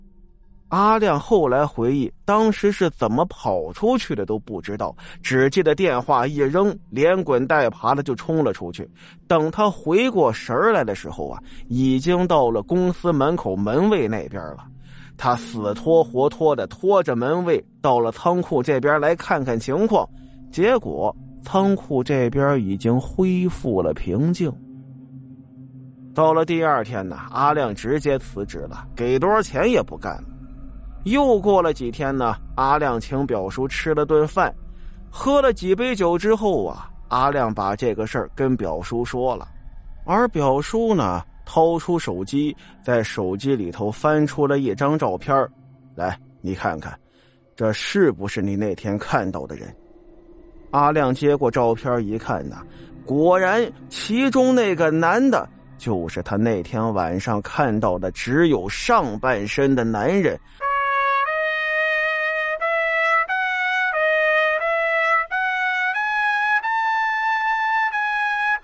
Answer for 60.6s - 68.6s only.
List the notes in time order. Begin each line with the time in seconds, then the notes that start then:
60.60 C#5
61.25 D#5
62.59 E5
63.28 F#5
63.92 D#5
64.59 E5
65.30 F#5
65.94 G#5
66.62 A5
67.91 G#5